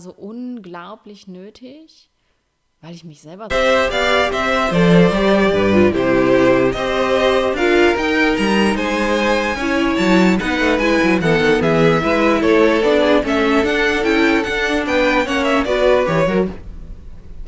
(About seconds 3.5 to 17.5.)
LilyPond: <<
  \new Staff \with { instrumentName = "violin" } { \time 4/4 \tempo 4 = 148 e''4 f''4 e''4 d''4~ | d''2 c''2 | dis''2 f''4 g''4 | ais''4 gis''2. |
a''4 fis''4 gis''4 fis''4 | e''2 cis''4 d''4 | e''4 fis''4 g''4 fis''4 | g''4 fis''8 e''8 d''4 cis''4 | }
  \new Staff \with { instrumentName = "violin" } { \time 4/4 c''4 d''4 c''2~ | c''4 b'4 g'2 | c''2 ais'2~ | ais'4 c''2 cis''4~ |
cis''4 b'2 a'4 | gis'4 b'4 a'4. gis'8 | a'1 | b'4 cis''4 b'4. ais'8 | }
  \new Staff \with { instrumentName = "viola" } { \time 4/4 g'2. a'4 | g'4. f'8 e'2 | g'2 f'4 dis'4~ | dis'2. e'4~ |
e'4 dis'4 e'4 b4~ | b4 e'2 d'4 | cis'4 d'4 e'4 d'4~ | d'4 cis'4 fis'4 g'8 fis'8 | }
  \new Staff \with { instrumentName = "cello" } { \time 4/4 c'4 b4 c'4 f4 | g4 g,4 c2 | c'2 d'4 dis'4 | g4 gis2 cis'4 |
fis4 b8 a8 gis8 fis8 e8 dis8 | e4 gis4 a4 b4 | a4 d'4 cis'4 d'4 | b4 ais4 b4 e8 fis8 | }
>>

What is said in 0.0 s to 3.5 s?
so unglaublich nötig, weil ich mich selber